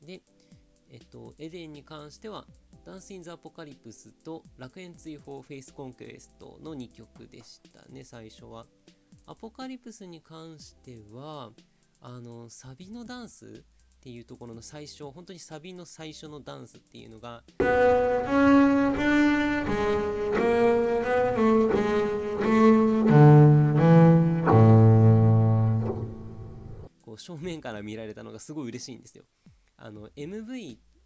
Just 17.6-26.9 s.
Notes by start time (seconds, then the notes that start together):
17.60 B3
18.26 C#4
18.97 D4
19.67 G#3
20.38 A#3
21.04 B3
21.36 A3
21.74 G#3
22.44 A3
23.09 D3
23.78 E3
24.50 A2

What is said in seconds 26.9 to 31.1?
こう正面から見られたのがすごい嬉しいんですよ。あの、MV